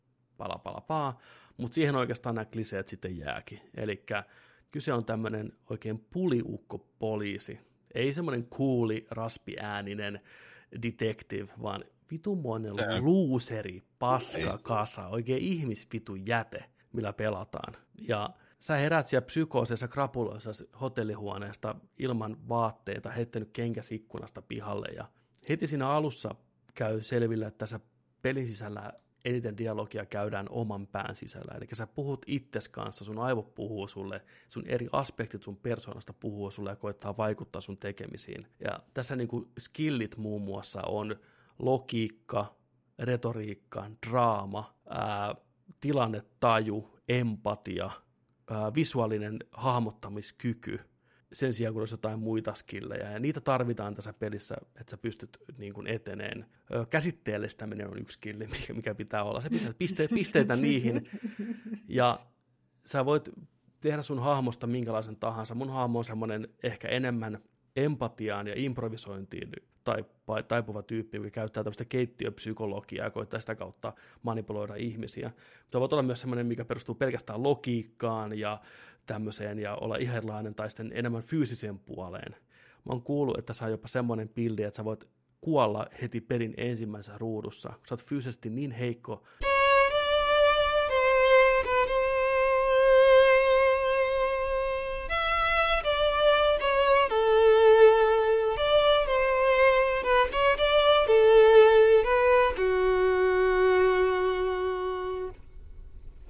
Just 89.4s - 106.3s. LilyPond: \new Staff \with { instrumentName = "violin" } { \time 4/4 \tempo 4 = 121 cis''4 d''2 c''4~ | c''8 b'8 c''2.~ | c''2.~ c''8 e''8~ | e''4 d''4. cis''4 a'8~ |
a'2~ a'8 d''4 c''8~ | c''4. b'8 cis''8 d''4 a'8~ | a'4. b'4 fis'4.~ | fis'1 | }